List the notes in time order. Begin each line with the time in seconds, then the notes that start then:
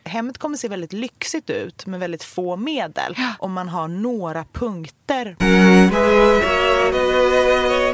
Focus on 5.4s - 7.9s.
5.40 F#3 C#4 A#4 F#5
5.89 G#3 G#4 B4 E5
6.41 A#3 F#4 C#5
6.91 B3 B4 D#5
7.68 C#5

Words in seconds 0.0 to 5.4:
hemmet kommer se väldigt lyxigt ut med väldigt få medel om man har några punkter